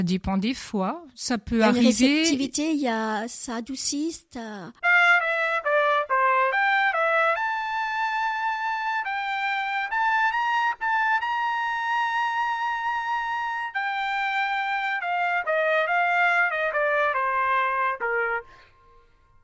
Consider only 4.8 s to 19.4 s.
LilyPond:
\new Staff \with { instrumentName = "trumpet" } { \time 4/4 \tempo 4 = 141 f''4 e''4 d''4 c''4 | g''4 e''4 a''2~ | a''2 g''2 | a''4 ais''4 a''4 ais''4~ |
ais''1~ | ais''4 g''2. | f''4 dis''4 f''4. dis''8 | d''4 c''2 ais'4 | }